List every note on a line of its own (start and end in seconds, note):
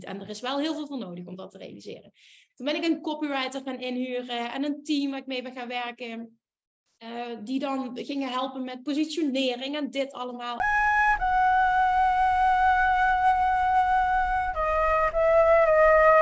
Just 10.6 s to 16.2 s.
10.60 11.16 G#5
11.18 14.54 F#5
14.54 15.10 D#5
15.13 15.65 E5
15.65 16.22 D#5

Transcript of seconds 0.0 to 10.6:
En er is wel heel veel voor nodig om dat te realiseren. Toen ben ik een copywriter gaan inhuren en een team waar ik mee ben gaan werken. Eh, die dan gingen helpen met positionering en dit allemaal.